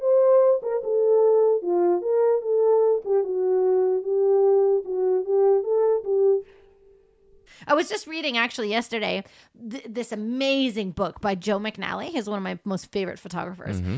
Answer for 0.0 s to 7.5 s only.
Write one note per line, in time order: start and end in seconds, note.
0.00 0.60 C5
0.62 0.82 A#4
0.83 1.62 A4
1.62 2.01 F4
2.01 2.41 A#4
2.41 3.02 A4
3.04 3.23 G4
3.23 4.02 F#4
4.02 4.83 G4
4.84 5.24 F#4
5.24 5.63 G4
5.63 6.03 A4
6.03 6.44 G4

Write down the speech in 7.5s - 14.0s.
I was just reading actually yesterday th- this amazing book by Joe McNally. He's one of my most favorite photographers.